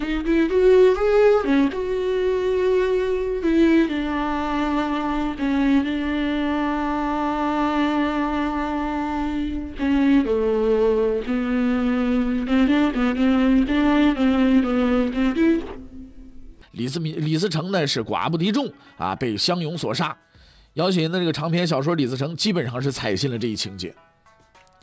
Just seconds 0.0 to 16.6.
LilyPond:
\new Staff \with { instrumentName = "viola" } { \time 4/4 \tempo 4 = 123 dis'8 e'8 fis'4 gis'4 cis'8 fis'8~ | fis'2. e'4 | d'2. cis'4 | d'1~ |
d'1 | cis'4 a2 b4~ | b4. c'8 d'8 b8 c'4 | d'4 c'4 b4 c'8 e'8 | }